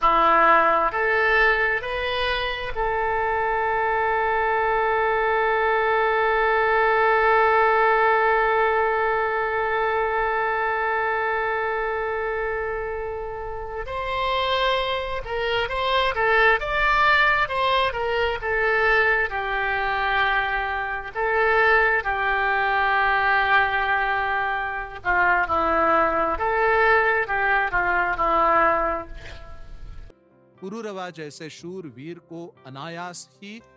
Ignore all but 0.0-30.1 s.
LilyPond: \new Staff \with { instrumentName = "oboe" } { \time 4/4 \tempo 4 = 66 e'4 a'4 b'4 a'4~ | a'1~ | a'1~ | a'2.~ a'16 c''8.~ |
c''8. ais'8 c''8 a'8 d''4 c''8 ais'16~ | ais'16 a'4 g'2 a'8.~ | a'16 g'2.~ g'16 f'8 | e'4 a'4 g'8 f'8 e'4 | }